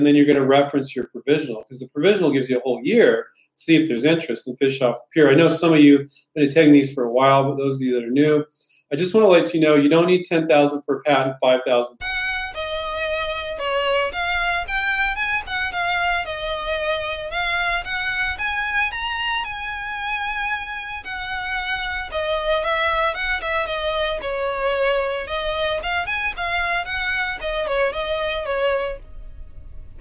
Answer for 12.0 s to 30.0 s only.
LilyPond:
\new Staff \with { instrumentName = "violin" } { \time 4/4 \tempo 4 = 113 fis''4 dis''2 cis''4 | f''4 g''4 gis''8 fis''8 f''4 | dis''2 f''4 fis''4 | gis''4 ais''4 gis''2~ |
gis''4 fis''2 dis''4 | e''4 fis''8 e''8 dis''4 cis''4~ | cis''4 dis''4 f''8 gis''8 f''4 | fis''4 dis''8 cis''8 dis''4 cis''4 | }